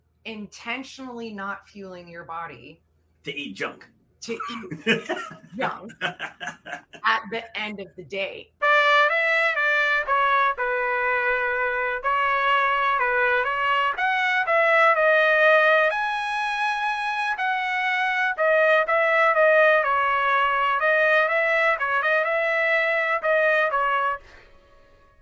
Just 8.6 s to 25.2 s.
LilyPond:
\new Staff \with { instrumentName = "trumpet" } { \time 4/4 \tempo 4 = 123 d''4 e''4 d''4 cis''4 | b'2. cis''4~ | cis''4 b'4 cis''4 fis''4 | e''4 dis''2 gis''4~ |
gis''2 fis''2 | dis''4 e''4 dis''4 cis''4~ | cis''4 dis''4 e''4 cis''8 dis''8 | e''2 dis''4 cis''4 | }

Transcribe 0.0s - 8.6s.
intentionally not fueling your body to eat junk. to eat junk at the end of the day.